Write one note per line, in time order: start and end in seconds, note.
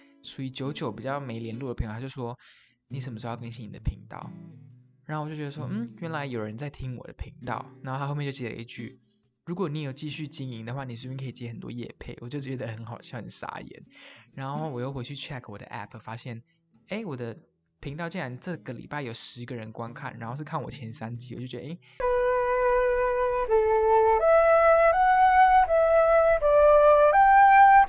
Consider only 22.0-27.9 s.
22.00 23.46 B4
23.48 24.19 A4
24.19 24.92 E5
24.92 25.65 F#5
25.67 26.40 E5
26.40 27.12 D5
27.12 27.85 G5